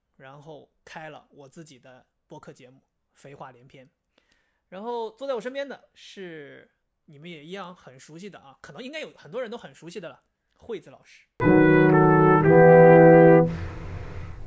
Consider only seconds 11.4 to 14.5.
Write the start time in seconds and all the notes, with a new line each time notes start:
11.40 D#3 F#3 F#4 B4
11.92 A4
12.43 E3 B3 E4 G4